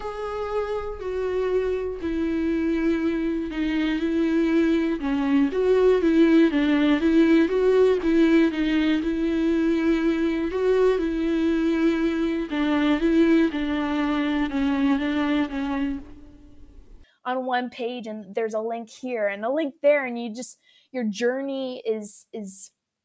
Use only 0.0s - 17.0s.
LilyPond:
\new Staff \with { instrumentName = "viola" } { \time 4/4 \tempo 4 = 120 gis'2 fis'2 | e'2. dis'4 | e'2 cis'4 fis'4 | e'4 d'4 e'4 fis'4 |
e'4 dis'4 e'2~ | e'4 fis'4 e'2~ | e'4 d'4 e'4 d'4~ | d'4 cis'4 d'4 cis'4 | }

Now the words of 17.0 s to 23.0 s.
on one page and there's a link here and a link there and you just your journey is is